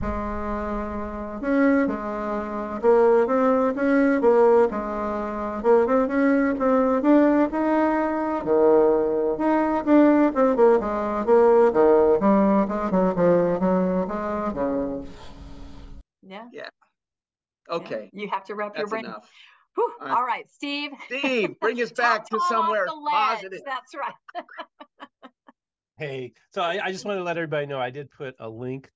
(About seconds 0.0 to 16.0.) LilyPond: \new Staff \with { instrumentName = "bassoon" } { \time 4/4 \tempo 4 = 128 gis2. cis'4 | gis2 ais4 c'4 | cis'4 ais4 gis2 | ais8 c'8 cis'4 c'4 d'4 |
dis'2 dis2 | dis'4 d'4 c'8 ais8 gis4 | ais4 dis4 g4 gis8 fis8 | f4 fis4 gis4 cis4 | }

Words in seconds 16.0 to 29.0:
yeah yeah. Okay. Yeah. You have to wrap That's your brain. Enough. Whew. Uh, All right, Steve. Steve, bring us back to somewhere positive. That's right. hey, so I, I, just wanted to let everybody know I did put a link